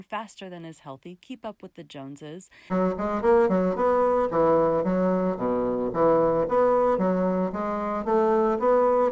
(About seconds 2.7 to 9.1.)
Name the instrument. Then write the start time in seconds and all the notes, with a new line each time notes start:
bassoon
2.70 F#3
2.98 G#3
3.22 A#3
3.49 F#3
3.75 B3
4.30 E3
4.84 F#3
5.36 B2
5.93 E3
6.48 B3
6.98 F#3
7.52 G#3
8.04 A3
8.59 B3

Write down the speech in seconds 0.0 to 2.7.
faster than is healthy, keep up with the Joneses?